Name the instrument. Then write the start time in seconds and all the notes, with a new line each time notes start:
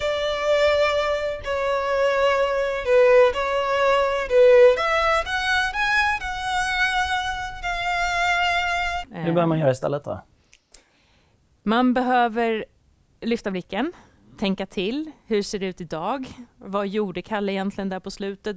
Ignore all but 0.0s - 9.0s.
violin
0.00 D5
1.44 C#5
2.85 B4
3.33 C#5
4.29 B4
4.76 E5
5.25 F#5
5.73 G#5
6.20 F#5
7.61 F5